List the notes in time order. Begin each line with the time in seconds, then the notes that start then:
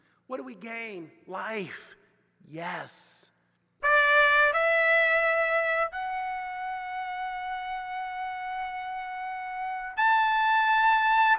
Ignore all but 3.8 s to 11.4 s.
3.82 D5
4.53 E5
5.91 F#5
9.96 A5